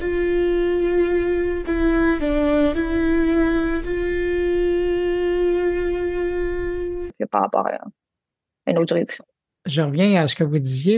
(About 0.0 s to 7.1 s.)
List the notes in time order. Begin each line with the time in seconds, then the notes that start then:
0.00 F4
1.66 E4
2.20 D4
2.74 E4
3.84 F4